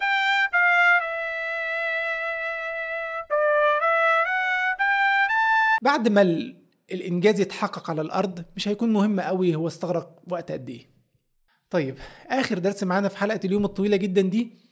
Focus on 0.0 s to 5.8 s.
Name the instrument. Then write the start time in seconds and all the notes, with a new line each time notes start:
trumpet
0.00 G5
0.52 F5
1.00 E5
3.29 D5
3.80 E5
4.25 F#5
4.78 G5
5.28 A5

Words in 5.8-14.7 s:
بعد ما الإنجاز يتحقق على الأرض مش هيكون مهم قوي هو استغرق وقت قد إيه. طيب آخر درس معانا في حلقة اليوم الطويلة جدا دي